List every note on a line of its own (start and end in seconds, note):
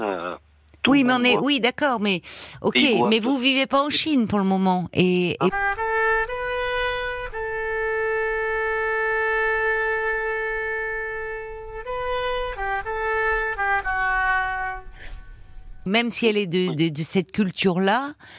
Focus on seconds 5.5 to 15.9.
5.50 5.75 G4
5.76 6.27 A4
6.28 7.29 B4
7.32 11.85 A4
11.85 12.56 B4
12.56 12.81 G4
12.85 13.56 A4
13.56 13.81 G4
13.84 14.84 F#4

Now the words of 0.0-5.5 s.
euh, Oui, mais on est, oui, d'accord, mais ok, mais vous vivez pas en Chine pour le moment, et, et Ah.